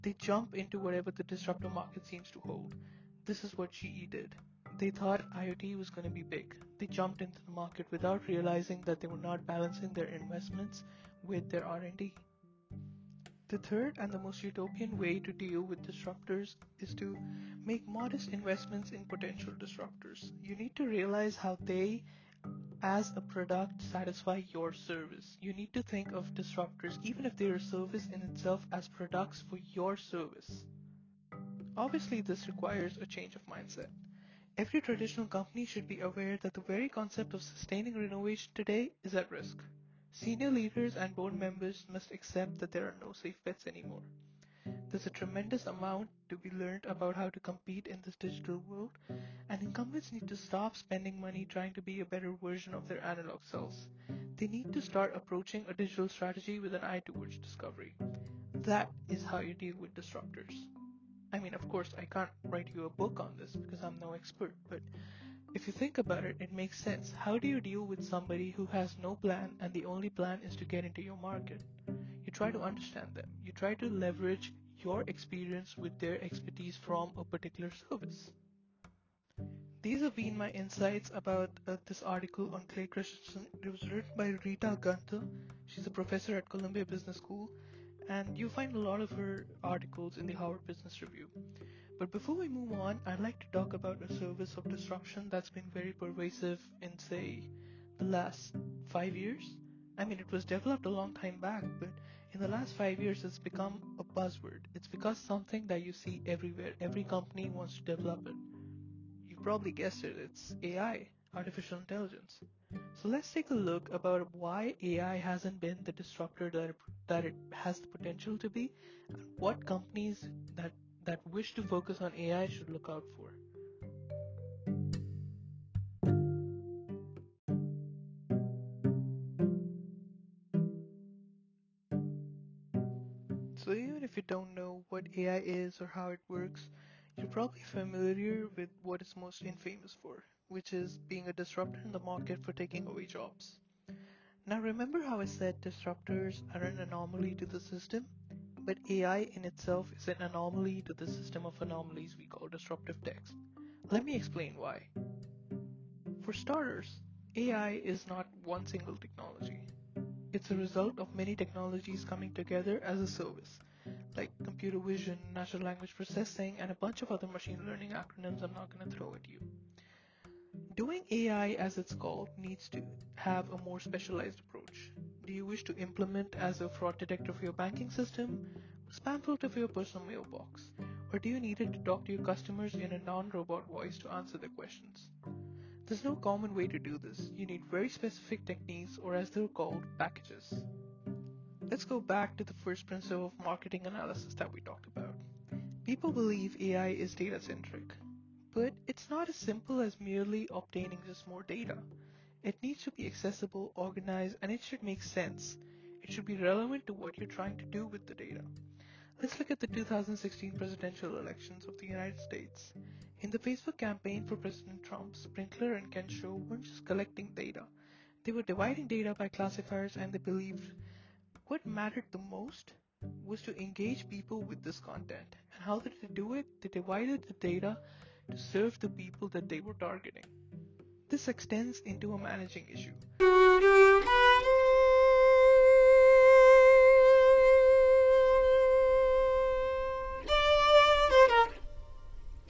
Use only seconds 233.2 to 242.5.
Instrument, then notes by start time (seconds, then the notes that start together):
violin
233.20 F#4
233.61 G4
234.06 B4
234.43 C5
240.28 D5
241.10 C5
241.28 A#4